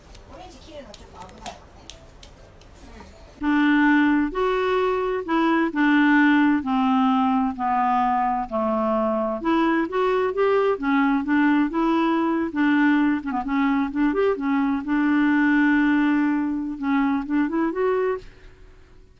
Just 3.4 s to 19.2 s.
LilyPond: \new Staff \with { instrumentName = "clarinet" } { \time 4/4 \tempo 4 = 130 d'2 fis'2 | e'4 d'2 c'4~ | c'4 b2 a4~ | a4 e'4 fis'4 g'4 |
cis'4 d'4 e'4.~ e'16 d'16~ | d'4~ d'16 cis'16 b16 cis'4 d'8 g'8 cis'16~ | cis'8. d'2.~ d'16~ | d'4 cis'4 d'8 e'8 fis'4 | }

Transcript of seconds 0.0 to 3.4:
オレンジ切るのちょっと危ないからね。うん。